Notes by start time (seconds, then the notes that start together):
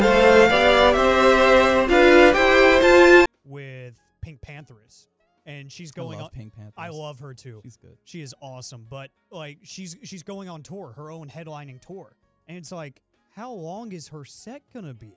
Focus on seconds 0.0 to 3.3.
0.00 A3 A4 C5 F5
0.49 B3 G4 D5
0.92 C4 C5 E5
1.87 D4 F4 B4 F5
2.32 E4 G4 C5 G5
2.82 F4 A5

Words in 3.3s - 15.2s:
with Pink Pantheress, and she's going love on. Pink Pantheress. I love her too. She's good. She is awesome, but like she's she's going on tour, her own headlining tour, and it's like, how long is her set gonna be?